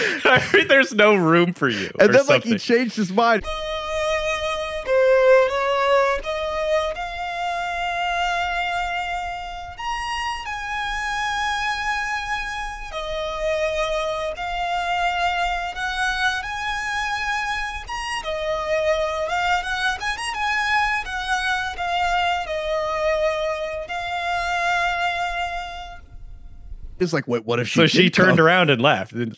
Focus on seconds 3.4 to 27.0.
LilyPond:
\new Staff \with { instrumentName = "violin" } { \time 4/4 \tempo 4 = 85 dis''2 c''4 cis''4 | dis''4 f''2.~ | f''4 ais''4 gis''2~ | gis''4. dis''2 f''8~ |
f''4. fis''4 gis''4.~ | gis''8 ais''8 dis''4. f''8 fis''8 gis''16 ais''16 | gis''4 fis''4 f''4 dis''4~ | dis''4 f''2. | }